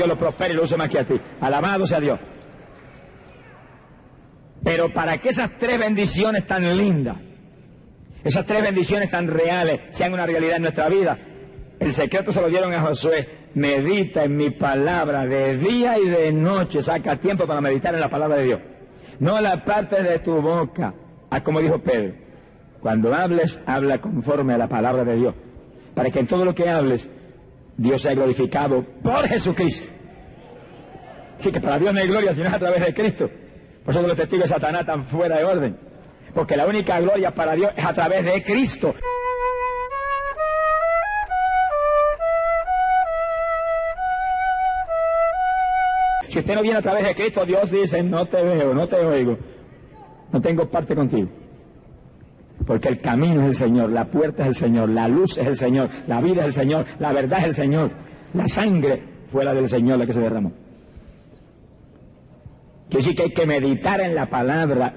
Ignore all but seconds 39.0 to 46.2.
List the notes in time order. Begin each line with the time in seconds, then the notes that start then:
39.02 B4
39.89 C#5
40.35 D#5
40.79 E5
41.02 G#5
41.28 F#5
41.69 D5
42.18 E5
42.64 F#5
43.04 E5
43.95 F#5
44.87 E5
45.32 F#5